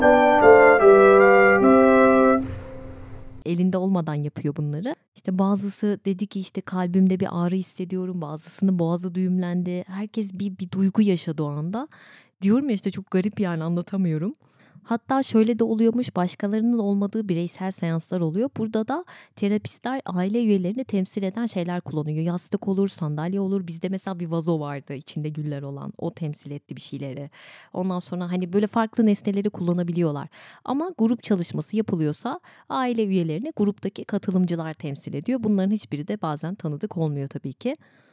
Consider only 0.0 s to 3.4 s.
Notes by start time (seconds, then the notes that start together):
0.00 B3 D4 D5 G5
0.41 A3 C5 F5
0.79 G3 G4 B4 E5
1.19 F5
1.60 C4 C5 E5